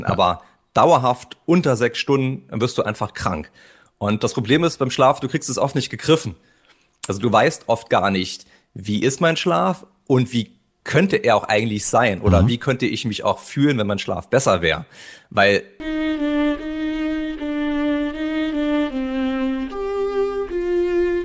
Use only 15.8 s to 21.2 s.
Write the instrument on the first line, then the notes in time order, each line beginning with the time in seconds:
viola
15.80 D#4
16.18 D4
16.59 D#4
17.38 D4
18.13 D#4
18.52 D4
18.90 C4
19.70 G4
20.49 F4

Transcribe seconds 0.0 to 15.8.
Aber dauerhaft unter sechs Stunden, dann wirst du einfach krank. Und das Problem ist beim Schlaf, du kriegst es oft nicht gegriffen. Also du weißt oft gar nicht, wie ist mein Schlaf und wie könnte er auch eigentlich sein oder mhm. wie könnte ich mich auch fühlen, wenn mein Schlaf besser wäre, weil